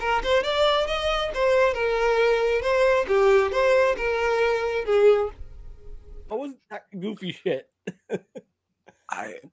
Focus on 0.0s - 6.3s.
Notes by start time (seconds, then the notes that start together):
0.00 A#4
0.23 C5
0.43 D5
0.87 D#5
1.34 C5
1.73 A#4
2.61 C5
3.08 G4
3.51 C5
3.96 A#4
4.85 G#4